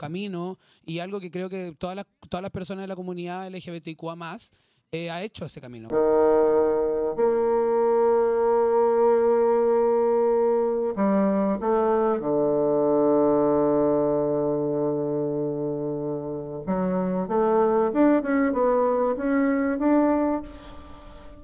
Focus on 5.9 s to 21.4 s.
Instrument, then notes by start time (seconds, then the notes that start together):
bassoon
5.90 D#3
7.15 A#3
10.95 G3
11.60 A3
12.20 D3
16.66 F#3
17.28 A3
17.93 D4
18.22 C#4
18.53 B3
19.17 C#4
19.78 D4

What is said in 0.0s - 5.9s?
camino y algo que creo que todas las, todas las personas de la comunidad LGBTIQA más eh, ha hecho ese camino,